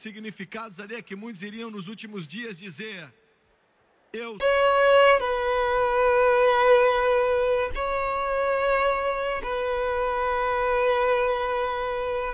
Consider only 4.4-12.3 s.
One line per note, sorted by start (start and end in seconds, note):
4.40 5.20 C#5
5.20 7.70 B4
7.74 9.41 C#5
9.43 12.34 B4